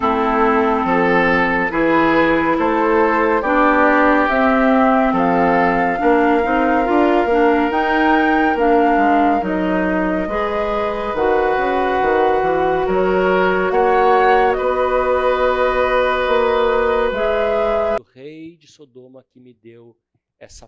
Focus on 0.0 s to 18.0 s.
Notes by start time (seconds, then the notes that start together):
0.00 A3 C4 E4 A4
0.84 F3 A4
1.70 E3 E4 G#4 B4
2.58 A3 A4 C5
3.41 B3 D4 G4 D5
4.28 C4 E5
5.12 F3 A4 F5
5.98 A#3 D4 A#4
6.43 C4 D#4
6.84 D4 F4
7.25 A#3 D4
7.71 D#4 G5
8.55 A#3 D4 F5
8.97 G#3
9.41 F#3 D#4 D#5
10.27 G#3 G#4 B4
11.13 D#3 F#4 F#5
11.56 C#3
12.01 D#3
12.42 E3
12.86 F#3 A#4 C#5
13.71 A#3 C#5 F#5
14.52 B4 D#5
14.59 B3
16.27 A#3
17.11 G#3 G#4 E5